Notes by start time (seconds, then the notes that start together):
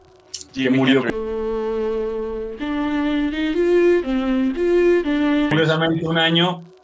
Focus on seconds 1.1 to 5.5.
1.10 A3
2.59 D4
3.32 D#4
3.54 F4
4.03 C4
4.56 F4
5.04 D4